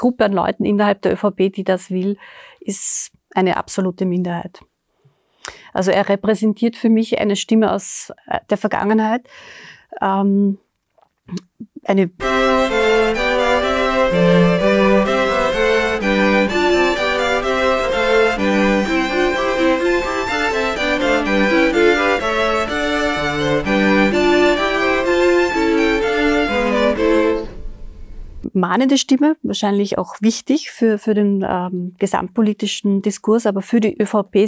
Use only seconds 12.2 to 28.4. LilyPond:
<<
  \new Staff \with { instrumentName = "violin" } { \time 4/4 \tempo 4 = 126 e''4 f''4 g''8 f''8 e''4 | d''2 e''4 fis''4 | g''4 a''4 g''8 f''8 e''4 | f''4 g''2. |
a''2 g''8 f''8 g''4 | f''4 e''4 fis''2 | g''4 a''4 g''4 a''4~ | a''8 g''8 f''4. d''8 c''4 | }
  \new Staff \with { instrumentName = "violin" } { \time 4/4 c''2 d''4. c''8~ | c''4 b'4 c''2 | b'4 d''2 c''4~ | c''4 b'4 c''2~ |
c''4 f''8 e''8 d''8 c''8 b'4 | a'8 b'8 cis''4 d''4. c''8 | b'4 d''4. c''4. | a'2 b'4 a'4 | }
  \new Staff \with { instrumentName = "viola" } { \time 4/4 g'4 a'4 g'2 | a'4 g'2 a'4 | d'4 f'4 g'2 | a'4 d'4 e'8 f'8 g'8 e'8 |
f'8 g'8 a'4 d'4. e'8 | f'8 g'8 a'2. | d'4 f'4 g'4 f'4 | e'4 d'4 b4 e'4 | }
  \new Staff \with { instrumentName = "cello" } { \time 4/4 c'4 a4 b4 c'4 | f4 g4 c'8 b8 a4 | g4 d'8 c'8 b4 c'8. ais16 | a4 g4 c'8 d'8 e'8 c'8 |
f'8 e'8 d'8 c'8 b8 a8 g8 cis'8 | d'4 a4 d'4 d4 | g4 d'4 e'4 f'4 | cis'4 d'4 gis4 a4 | }
>>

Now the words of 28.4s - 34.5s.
mahnende Stimme, wahrscheinlich auch wichtig für, für den ähm, gesamtpolitischen Diskurs, aber für die ÖVP